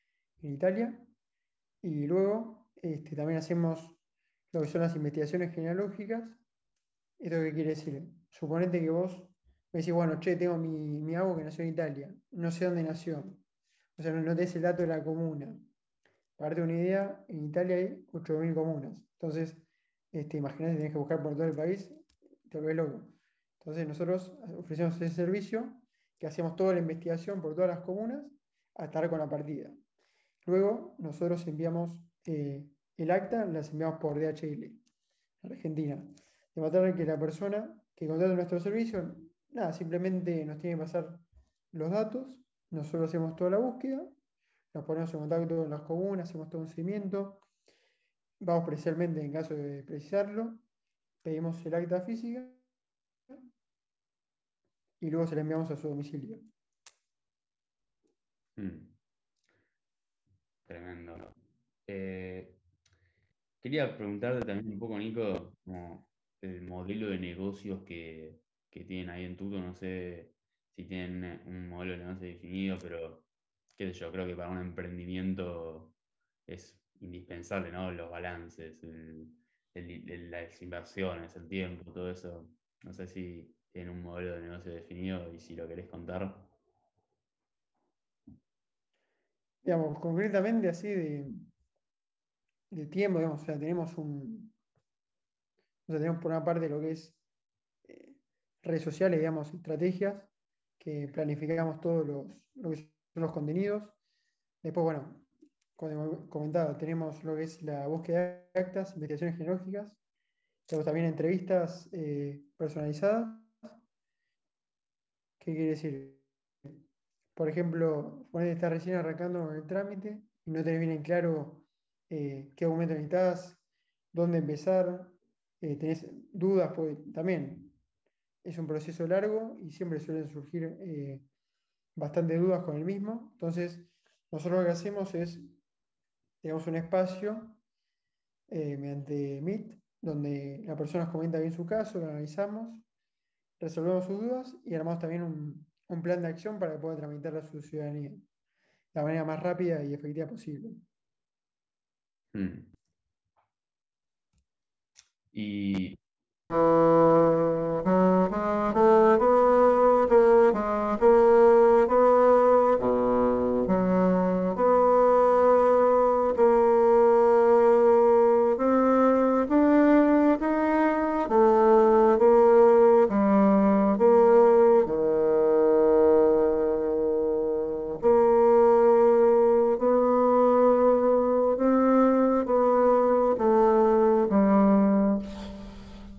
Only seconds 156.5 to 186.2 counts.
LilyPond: \new Staff \with { instrumentName = "bassoon" } { \time 4/4 \tempo 4 = 67 e4. fis8 gis8 a8 b4 | ais8 gis8 ais4 b4 b,4 | fis4 b2 ais4~ | ais4. c'4 d'4 dis'8~ |
dis'8 a4 ais4 g4 ais8~ | ais8 dis2.~ dis8 | ais2 b2 | c'4 b4 a4 g4 | }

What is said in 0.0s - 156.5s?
en Italia. Y luego este, también hacemos lo que son las investigaciones genealógicas. ¿Esto qué quiere decir? Suponete que vos me decís, bueno, che, tengo mi, mi abuelo que nació en Italia, no sé dónde nació. O sea, no, no tenés el dato de la comuna. Para darte una idea, en Italia hay 8.000 comunas. Entonces, este, imagínate, tenés que buscar por todo el país, te volvés loco. Entonces, nosotros ofrecemos ese servicio que hacemos toda la investigación por todas las comunas hasta dar con la partida. Luego nosotros enviamos eh, el acta, las enviamos por DHL, Argentina. De manera que la persona que contrata nuestro servicio, nada, simplemente nos tiene que pasar los datos, nosotros hacemos toda la búsqueda, nos ponemos en contacto con las comunas, hacemos todo un seguimiento, vamos precisamente en caso de precisarlo, pedimos el acta física y luego se la enviamos a su domicilio. Hmm. Tremendo. Eh, quería preguntarte también un poco, Nico, como el modelo de negocios que, tienen ahí en Tuto, no sé si tienen un modelo de negocio definido, pero qué sé yo, creo que para un emprendimiento es indispensable, ¿no? Los balances, las inversiones, el tiempo, todo eso. No sé si tienen un modelo de negocio definido y si lo querés contar. Digamos, concretamente así de, de tiempo, digamos, o sea, tenemos un. Tenemos por una parte lo que es eh, redes sociales, digamos, estrategias, que planificamos todos los, lo que son los contenidos. Después, bueno, como comentaba, tenemos lo que es la búsqueda de actas, investigaciones genealógicas, tenemos también entrevistas eh, personalizadas. ¿Qué quiere decir? Por ejemplo, ponete está recién arrancando el trámite y no tenés bien en claro eh, qué documento necesitas, dónde empezar, eh, tenés dudas, pues también es un proceso largo y siempre suelen surgir bastantes dudas con el mismo. Entonces, nosotros lo que hacemos es tenemos un espacio eh, mediante Meet, donde la persona comenta bien su caso, lo analizamos, resolvemos sus dudas y armamos también un, plan de acción para que pueda tramitar a su ciudadanía de la manera más rápida y efectiva posible. Hmm. Y